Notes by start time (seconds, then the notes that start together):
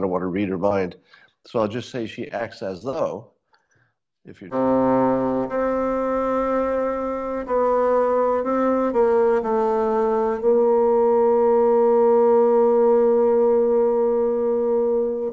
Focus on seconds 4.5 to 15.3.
4.50 C3
5.49 C4
7.46 B3
8.43 C4
8.93 A#3
9.42 A3
10.40 A#3